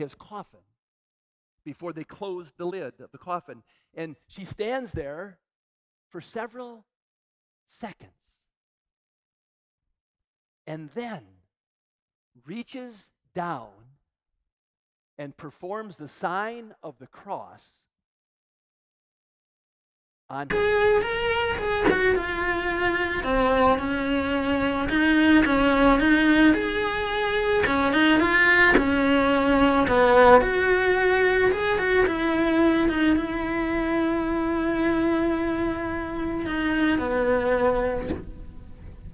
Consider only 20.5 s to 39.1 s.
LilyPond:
\new Staff \with { instrumentName = "cello" } { \time 4/4 \tempo 4 = 109 gis'4 ais'4 gis'8 fis'8 f'4~ | f'4 c'4 cis'2 | dis'4 cis'4 dis'4 gis'4~ | gis'4 cis'8 dis'8 f'4 cis'4~ |
cis'4 b4 fis'2 | gis'8 fis'8 e'4. dis'8 e'4~ | e'1~ | e'4 dis'4 b2 | }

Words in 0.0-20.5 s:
his coffin, before they closed the lid of the coffin. And she stands there for several seconds. And then reaches down and performs the sign of the cross on